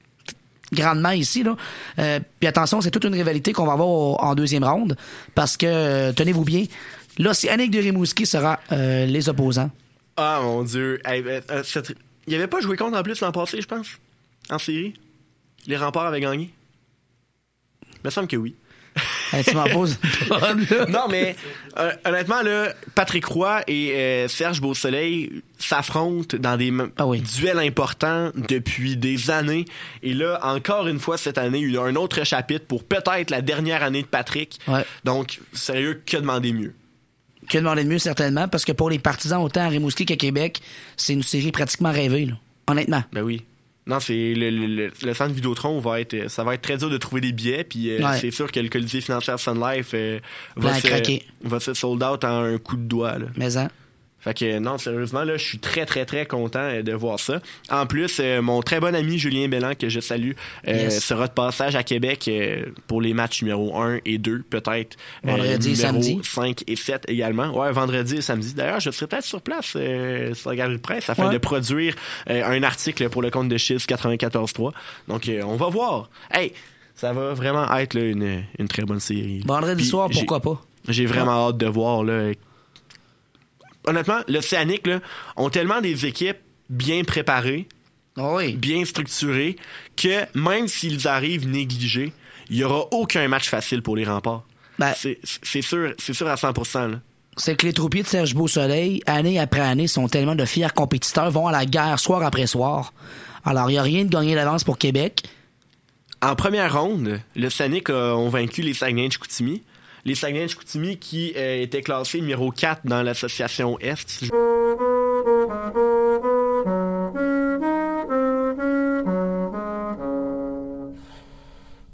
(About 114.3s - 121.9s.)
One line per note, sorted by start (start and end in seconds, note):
114.30 114.76 A#3
114.76 115.23 B3
115.23 115.47 A#3
115.47 115.71 G#3
115.73 116.20 A#3
116.20 116.64 B3
116.64 117.11 F#3
117.13 117.59 C#4
117.59 118.07 D#4
118.08 118.55 C4
118.56 119.04 C#4
119.05 119.51 F#3
119.51 119.96 G#3
119.96 120.91 C#3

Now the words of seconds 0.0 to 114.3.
grandement ici. Là. Euh, puis attention, c'est toute une rivalité qu'on va avoir en deuxième ronde parce que, euh, tenez-vous bien, l'Océanique de Rimouski sera euh, les opposants. Ah mon dieu. Hey, euh, euh, cette- Il avait pas joué contre en plus l'an passé, je pense. En série? Les remparts avaient gagné. Il me semble que oui. Hey, tu m'en poses non, mais euh, honnêtement, là, Patrick Roy et euh, Serge Beausoleil s'affrontent dans des Ah duels importants depuis des années. Et là, encore une fois, cette année, il y a un autre chapitre pour peut-être la dernière année de Patrick. Ouais. Donc, sérieux, que demander mieux? Que demander de mieux, certainement, parce que pour les partisans, autant à Rimouski qu'à Québec, c'est une série pratiquement rêvée, là. honnêtement. Ben oui. Non, c'est le, le, le- centre Vidéotron va être ça va être très dur de trouver des billets puis euh, Ouais. c'est sûr que le Colisée financière Sun Life euh, va à se va se sold out en un coup de doigt là. Mais hein. Fait que non, sérieusement là, je suis très très très content euh, de voir ça. En plus, euh, mon très bon ami Julien Bellan que je salue euh, Yes. sera de passage à Québec euh, pour les matchs numéro 1 et 2 peut-être Vendredi et samedi. 5 et 7 également. Ouais, vendredi et samedi. D'ailleurs, je serai peut-être sur place euh, sur la galerie de presse afin Ouais. de produire euh, un article pour le compte de Chiz 94.3. Donc, euh, on va voir. Hey, ça va vraiment être là, une, une très bonne série. Vendredi Puis, soir, pourquoi pas? J'ai vraiment hâte de voir. Là. Honnêtement, l'Océanique là, ont tellement des équipes bien préparées, bien structurées, que même s'ils arrivent négligés, il n'y aura aucun match facile pour les remparts. Ben, c'est sûr, sûr à 100%. Là. c'est que les troupiers de Serge Beausoleil, année après année, sont tellement de fiers compétiteurs, vont à la guerre soir après soir. Alors, il n'y a rien de gagné d'avance pour Québec. En première ronde, le Sanic a, ont vaincu les Saguenay de Chicoutimi. Les Saguenay de Chicoutimi qui euh, étaient classés numéro 4 dans l'association Est, si je